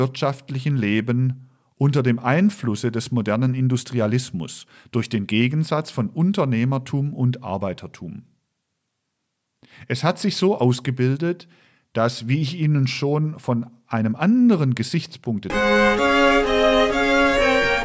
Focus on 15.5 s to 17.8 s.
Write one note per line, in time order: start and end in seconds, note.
15.50 15.97 G#3
15.50 17.37 G#4
15.50 15.96 C5
15.50 15.97 F#5
15.96 16.43 C#4
15.96 16.43 C#5
15.96 16.44 F5
16.43 16.89 C4
16.43 16.90 D#5
16.43 16.92 D#5
16.89 17.36 C#4
16.89 17.84 C#5
16.89 17.39 F5
17.37 17.61 C4
17.37 17.84 A#4
17.37 17.84 G5
17.64 17.84 A#3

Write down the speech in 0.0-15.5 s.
wirtschaftlichen Leben unter dem Einflusse des modernen Industrialismus durch den Gegensatz von Unternehmertum und Arbeitertum. Es hat sich so ausgebildet, dass, wie ich Ihnen schon von einem anderen Gesichtspunkte